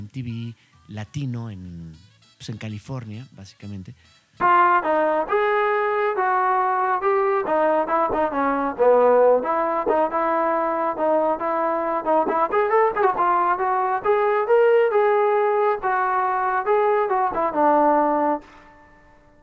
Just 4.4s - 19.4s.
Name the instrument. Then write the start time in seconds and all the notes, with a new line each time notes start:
trombone
4.40 F4
4.83 D#4
5.29 G#4
6.16 F#4
7.01 G4
7.46 D#4
7.87 E4
8.12 D#4
8.31 C#4
8.78 B3
9.42 E4
9.88 D#4
10.10 E4
10.97 D#4
11.39 E4
12.04 D#4
12.28 E4
12.52 G#4
12.70 A4
12.95 G#4
13.02 F#4
13.17 F4
13.58 F#4
14.04 G#4
14.47 A#4
14.91 G#4
15.82 F#4
16.65 G#4
17.09 F#4
17.33 E4
17.53 D4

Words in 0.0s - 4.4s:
MTV latino en, pues, en California, básicamente.